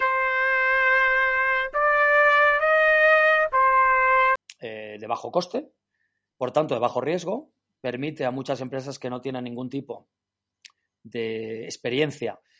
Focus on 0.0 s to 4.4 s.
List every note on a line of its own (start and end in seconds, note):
0.00 1.71 C5
1.74 2.60 D5
2.60 3.47 D#5
3.52 4.36 C5